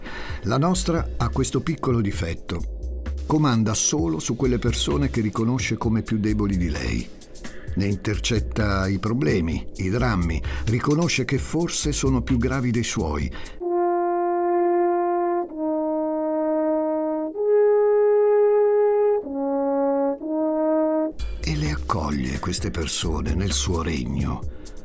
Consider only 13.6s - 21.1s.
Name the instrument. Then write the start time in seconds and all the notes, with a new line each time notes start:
horn
13.60 F4
15.48 D#4
17.34 G#4
19.23 C#4
20.20 D#4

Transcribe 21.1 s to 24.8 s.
e le accoglie queste persone nel suo regno,